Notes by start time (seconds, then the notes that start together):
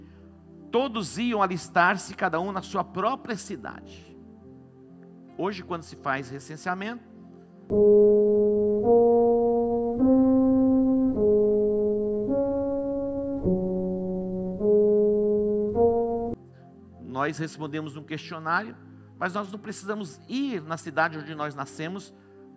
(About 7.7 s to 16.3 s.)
7.70 G#3
8.82 A#3
9.99 C4
11.15 G#3
12.27 C#4
13.44 F#3
14.59 G#3
15.74 A#3